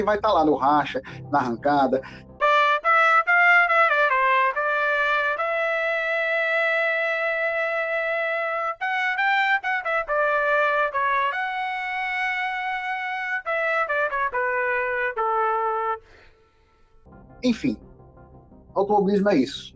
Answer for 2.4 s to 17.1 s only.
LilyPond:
\new Staff \with { instrumentName = "trumpet" } { \time 4/4 \tempo 4 = 141 d''4 e''4 f''4 e''8 d''8 | c''4 d''2 e''4~ | e''1~ | e''2. fis''4 |
g''4 fis''8 e''8 d''2 | cis''4 fis''2.~ | fis''2 e''4 d''8 cis''8 | b'2 a'2 | }